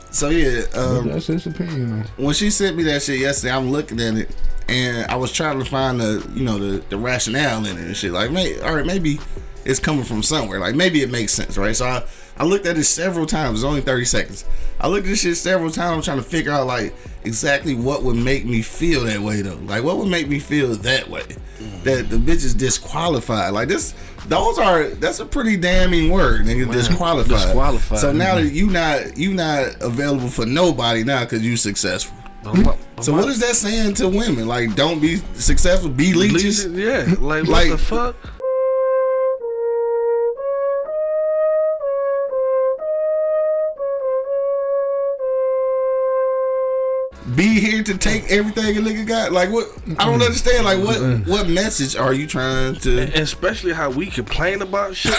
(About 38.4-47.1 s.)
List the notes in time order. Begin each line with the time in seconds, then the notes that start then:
38.40 C5
39.40 A#4
40.36 C#5
40.85 D#5
41.80 C#5
42.29 C5
42.78 D#5
43.76 C#5
44.00 C5
44.24 C#5
45.18 C5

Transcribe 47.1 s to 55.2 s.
Be here to take everything a nigga got. Like, what? I don't understand. Like, what what message are you trying to And especially how we complain about shit